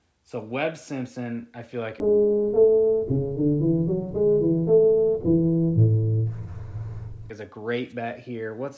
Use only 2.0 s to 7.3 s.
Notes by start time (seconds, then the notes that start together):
2.00 G#3
2.53 A3
3.09 C#3
3.36 D3
3.60 E3
3.87 F#3
4.14 G#3
4.40 E3
4.66 A3
5.24 E3
5.75 A2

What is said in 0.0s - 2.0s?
So Webb Simpson, I feel like,